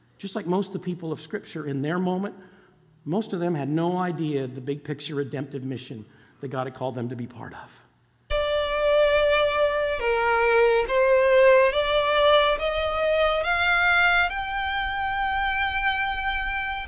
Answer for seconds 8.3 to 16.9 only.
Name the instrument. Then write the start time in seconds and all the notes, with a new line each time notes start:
violin
8.30 D5
9.99 A#4
10.88 C5
11.72 D5
12.59 D#5
13.44 F5
14.29 G5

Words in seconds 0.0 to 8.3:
Just like most of the people of Scripture in their moment, most of them had no idea the big picture redemptive mission that God had called them to be part of.